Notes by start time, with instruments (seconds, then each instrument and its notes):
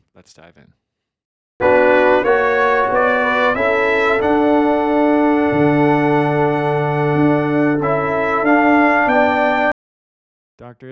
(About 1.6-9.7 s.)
1.60 tuba B3, trombone D4, horn F#4, trumpet B4
2.23 tuba A#3, trombone F#4, horn C#5, trumpet C#5
2.90 tuba B3, trumpet D5
3.22 horn B4
3.55 tuba C#4, trombone E4, horn A4, trumpet E5
4.19 trombone D4, tuba D4, trumpet F#5
5.51 tuba D3
7.14 tuba D4
7.79 tuba C#4, trombone E4, trumpet E5
8.42 tuba D4, trombone D4, trumpet F5
9.06 tuba B3, horn D5, trumpet G5